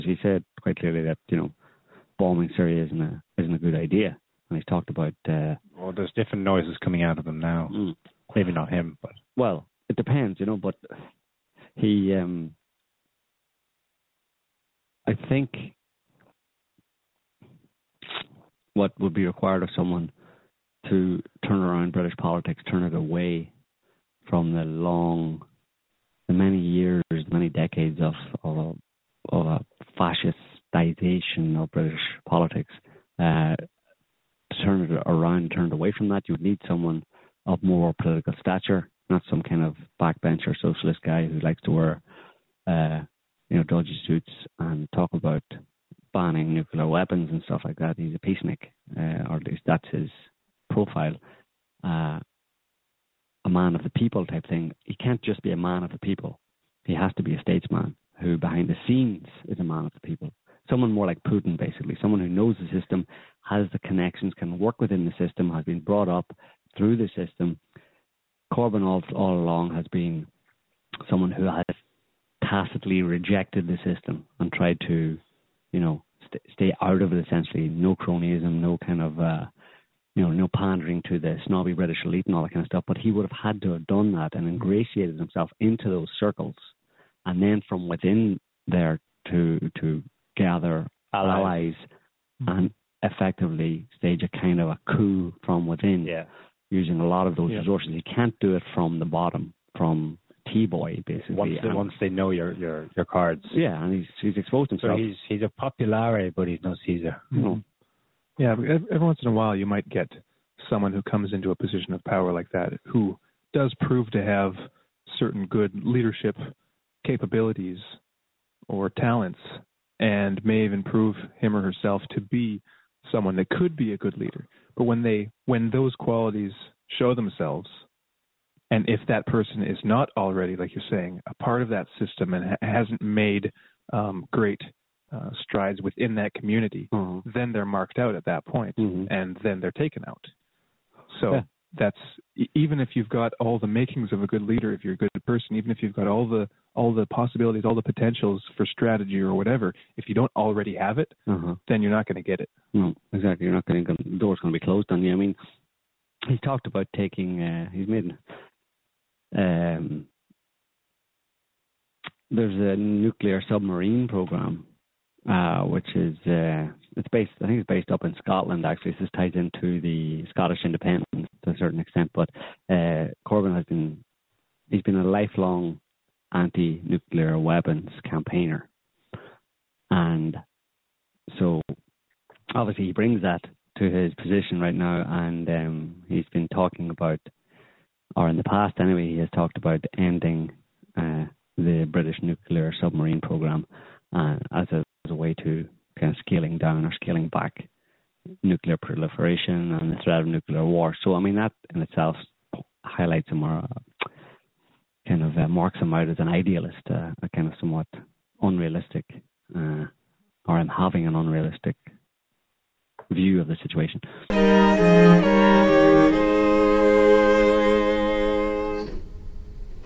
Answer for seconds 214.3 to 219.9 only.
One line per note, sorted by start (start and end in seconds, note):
214.30 214.76 G3
214.30 218.85 D#4
214.30 214.77 A#4
214.30 215.21 D#5
214.77 215.22 F3
214.77 215.22 G#4
215.21 215.68 G3
215.21 215.66 A#4
215.21 216.12 C#5
215.66 216.13 D#3
215.66 216.10 G4
216.10 218.86 G#3
216.10 218.83 G#4
216.10 218.85 C5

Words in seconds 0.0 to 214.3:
He said quite clearly that you know bombing Syria isn't a isn't a good idea. And he's talked about. Uh, well, there's different noises coming out of him now. Mm. Maybe not him, but well, it depends, you know. But he, um, I think what would be required of someone to turn around British politics, turn it away from the long, the many years, many decades of of a, of a of British politics. Uh, to turn it around, turned away from that, you would need someone of more political stature, not some kind of backbencher socialist guy who likes to wear, uh, you know, dodgy suits and talk about banning nuclear weapons and stuff like that. He's a peacenik, uh, or at least that's his profile. Uh, a man of the people type thing. He can't just be a man of the people. He has to be a statesman who, behind the scenes, is a man of the people. Someone more like Putin, basically. Someone who knows the system, has the connections, can work within the system, has been brought up through the system. Corbyn all, all along has been someone who has tacitly rejected the system and tried to, you know, st- stay out of it essentially. No cronyism, no kind of, uh, you know, no pandering to the snobby British elite and all that kind of stuff. But he would have had to have done that and ingratiated himself into those circles, and then from within there to to gather allies, allies mm-hmm. and effectively stage a kind of a coup from within. Yeah. Using a lot of those Yeah. resources, you can't do it from the bottom, from T boy basically. once they, And- once they know your your your cards. yeah, and he's he's exposed So he's he's a populare, but he's no Caesar. you know, Yeah, every once in a while you might get someone who comes into a position of power like that who does prove to have certain good leadership capabilities or talents and may even prove him or herself to be someone that could be a good leader. But when they when those qualities show themselves and if that person is not already like you're saying a part of that system and ha- hasn't made um, great uh, strides within that community, uh-huh. then they're marked out at that point, Mhm. and then they're taken out. So Yeah. That's even if you've got all the makings of a good leader, if you're a good person, even if you've got all the all the possibilities, all the potentials for strategy or whatever, if you don't already have it, Uh-huh. then you're not going to get it. No, exactly. You're not going to. The door's going to be closed on you. I mean, he talked about taking. Uh, he's made. Um, there's a nuclear submarine program, uh, which is uh, it's based. I think it's based up in Scotland. Actually, so this ties into the Scottish independence to a certain extent. But uh, Corbyn has been. He's been a lifelong anti-nuclear weapons campaigner, and so obviously he brings that to his position right now, and um, he's been talking about, or in the past anyway, he has talked about ending uh, the British nuclear submarine program uh, as, a, as a way to kind of scaling down or scaling back nuclear proliferation and the threat of nuclear war. So, I mean, that in itself highlights him or uh, kind of uh, marks him out as an idealist, uh, a kind of somewhat unrealistic, uh, or having an unrealistic view of the situation.